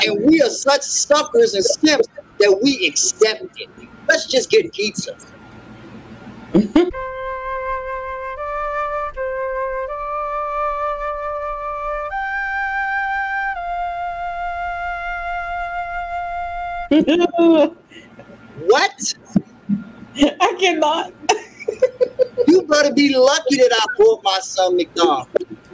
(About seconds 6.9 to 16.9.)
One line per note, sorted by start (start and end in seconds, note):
6.92 8.36 C5
8.36 9.10 D5
9.16 9.87 C5
9.87 12.10 D5
12.10 13.54 G5
13.54 16.88 F5